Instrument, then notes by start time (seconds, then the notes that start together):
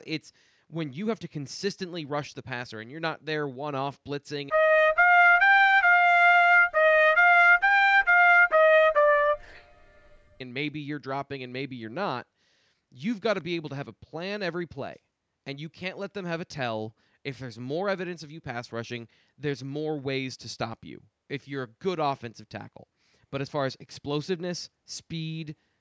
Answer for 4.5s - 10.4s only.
trumpet
4.50 D#5
4.96 F5
5.40 G5
5.82 F5
6.73 D#5
7.15 F5
7.61 G5
8.06 F5
8.51 D#5
8.95 D5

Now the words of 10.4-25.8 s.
and maybe you're dropping and maybe you're not. You've got to be able to have a plan every play, and you can't let them have a tell if there's more evidence of you pass rushing, there's more ways to stop you if you're a good offensive tackle. But as far as explosiveness, speed,